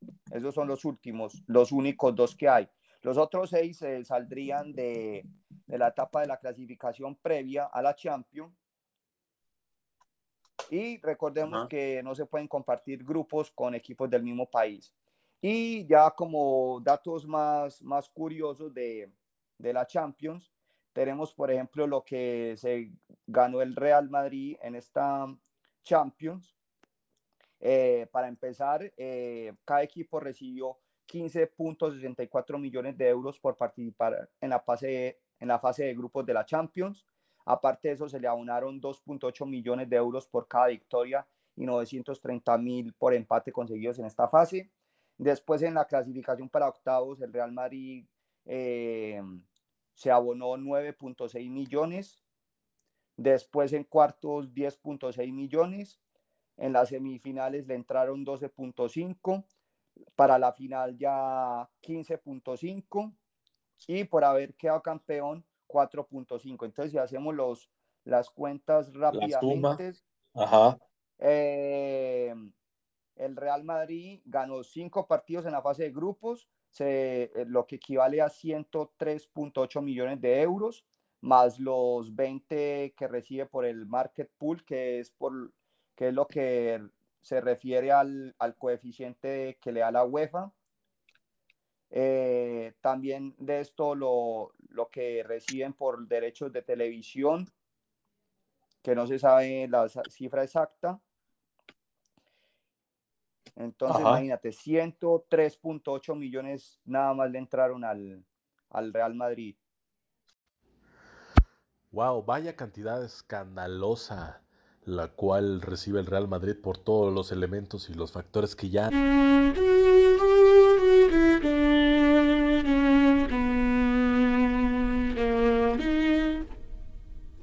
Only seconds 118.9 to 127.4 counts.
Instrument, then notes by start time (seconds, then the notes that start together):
viola
118.90 C#4
119.56 F#4
120.18 G4
120.77 F#4
121.10 E4
121.41 D4
122.64 C#4
123.30 B3
125.16 A#3
125.78 D#4